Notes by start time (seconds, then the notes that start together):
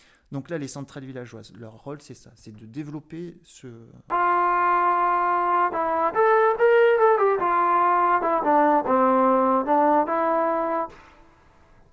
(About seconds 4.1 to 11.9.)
4.10 F4
5.72 E4
6.14 A4
6.58 A#4
6.99 A4
7.18 G4
7.39 F4
8.22 E4
8.43 D4
8.86 C4
9.65 D4
10.06 E4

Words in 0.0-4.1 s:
Donc là, les centrales villageoises, leur rôle, c'est ça, c'est de développer ce,